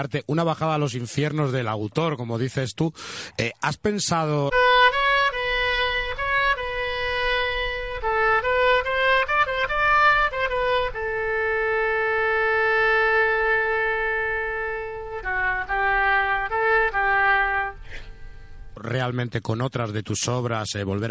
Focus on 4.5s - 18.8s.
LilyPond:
\new Staff \with { instrumentName = "oboe" } { \time 4/4 \tempo 4 = 145 b'4 cis''4 b'2 | cis''4 b'2.~ | b'8 a'4 b'4 c''4 d''8 | c''8 d''4. c''8 b'4 a'8~ |
a'1~ | a'1~ | a'2 fis'4 g'4~ | g'4 a'4 g'2 | }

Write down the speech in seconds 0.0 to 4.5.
arte, una bajada a los infiernos del autor, como dices tú. Eh, ¿Has pensado pensado